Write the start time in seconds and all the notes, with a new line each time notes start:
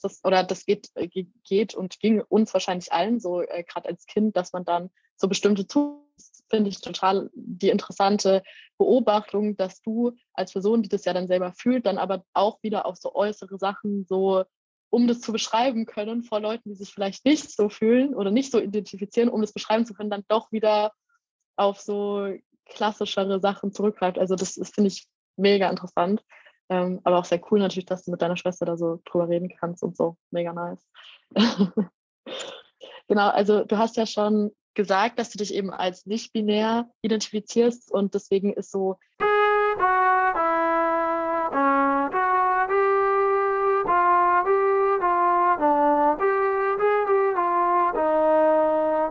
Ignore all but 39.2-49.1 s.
39.20 G#4
39.79 F#4
40.35 E4
41.53 C#4
42.12 F#4
42.68 G4
43.87 F4
44.45 G4
45.00 F4
45.59 D4
46.19 G4
46.78 G#4
47.06 G4
47.35 F4
47.95 D#4